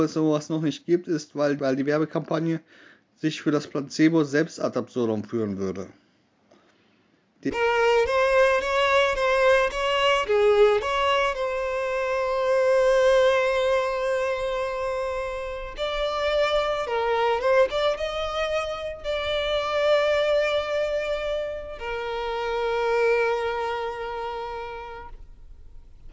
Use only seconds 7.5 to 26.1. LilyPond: \new Staff \with { instrumentName = "violin" } { \time 4/4 \tempo 4 = 109 ais'4 c''4 cis''4 c''4 | cis''4 gis'4 cis''4 c''4~ | c''1~ | c''2. d''4~ |
d''4 ais'4 c''8 d''8 dis''4~ | dis''4 d''2.~ | d''2 ais'2~ | ais'1 | }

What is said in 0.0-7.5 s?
es sowas noch nicht gibt, ist, weil, weil die Werbekampagne sich für das Placebo selbst ad absurdum führen würde. Die